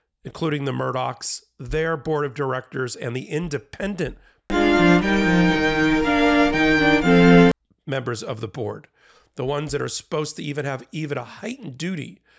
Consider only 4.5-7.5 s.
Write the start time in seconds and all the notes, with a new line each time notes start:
4.50 G#3 D4 F4 F5
4.78 F3
5.00 G3 D#4 A#4 G5
5.25 F3
5.54 D#3
6.02 A#3 D4 F5
6.52 D#3 D#4 G5
6.79 D4
7.01 F3 C4 A4 F5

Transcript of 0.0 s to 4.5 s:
including the Murdochs, their board of directors, and the independent